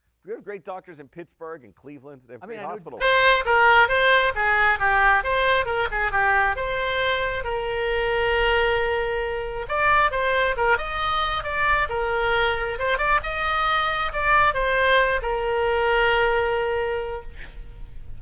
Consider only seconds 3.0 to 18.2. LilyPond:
\new Staff \with { instrumentName = "oboe" } { \time 4/4 \tempo 4 = 135 c''4 ais'4 c''4 gis'4 | g'4 c''4 ais'8 gis'8 g'4 | c''2 ais'2~ | ais'2. d''4 |
c''4 ais'8 dis''4. d''4 | ais'2 c''8 d''8 dis''4~ | dis''4 d''4 c''4. ais'8~ | ais'1 | }